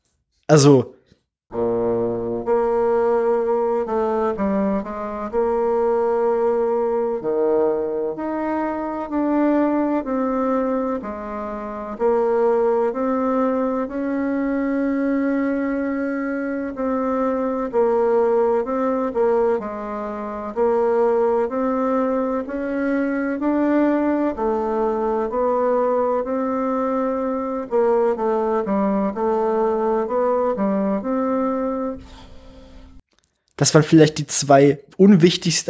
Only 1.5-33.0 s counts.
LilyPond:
\new Staff \with { instrumentName = "bassoon" } { \time 4/4 \tempo 4 = 63 ais,4 ais4. a8 g8 gis8 | ais2 dis4 dis'4 | d'4 c'4 gis4 ais4 | c'4 cis'2. |
c'4 ais4 c'8 ais8 gis4 | ais4 c'4 cis'4 d'4 | a4 b4 c'4. ais8 | a8 g8 a4 b8 g8 c'4 | }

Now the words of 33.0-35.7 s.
das waren vielleicht die zwei unwichtigsten.